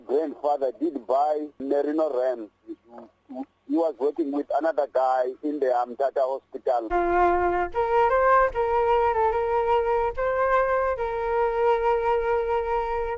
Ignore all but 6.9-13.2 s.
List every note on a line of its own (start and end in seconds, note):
6.90 7.69 F4
7.74 8.09 A#4
8.09 8.50 C5
8.54 9.13 A#4
9.13 9.31 A4
9.31 10.12 A#4
10.16 10.97 C5
10.97 13.18 A#4